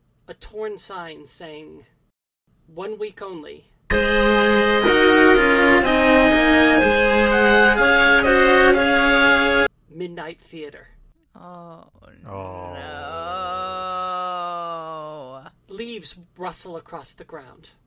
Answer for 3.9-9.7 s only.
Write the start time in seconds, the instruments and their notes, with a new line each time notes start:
3.90 cello G#3 G#4, clarinet C5, oboe D#5
4.84 cello D#4 F#4, clarinet A#4
5.36 cello C#4 F4
5.81 cello C4 D#4, clarinet D#5, oboe G#5
6.33 cello A#3
6.78 cello G#3 G#4, clarinet C5
7.31 oboe F#5
7.76 cello C#4, clarinet C#5, oboe F5
8.22 cello F#4, clarinet C5, oboe D#5
8.73 cello G#4, clarinet C#5, oboe F5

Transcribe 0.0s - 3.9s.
a torn sign saying one week only,